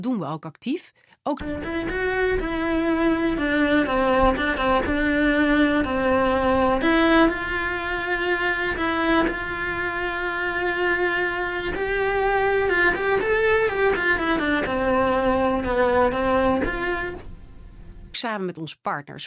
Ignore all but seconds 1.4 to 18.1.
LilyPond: \new Staff \with { instrumentName = "cello" } { \time 4/4 \tempo 4 = 122 d'8 e'8 fis'4 e'2 | d'4 c'4 d'8 c'8 d'4~ | d'4 c'2 e'4 | f'2. e'4 |
f'1~ | f'4 g'2 f'8 g'8 | a'4 g'8 f'8 e'8 d'8 c'4~ | c'4 b4 c'4 f'4 | }